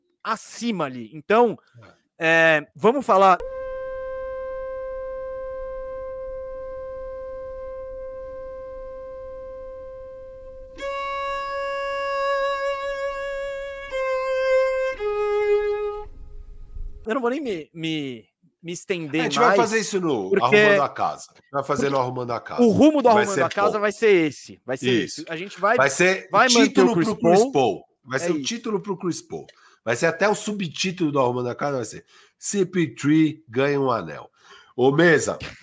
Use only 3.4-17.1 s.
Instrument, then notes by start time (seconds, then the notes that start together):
violin
3.40 C5
10.78 C#5
13.90 C5
14.97 G#4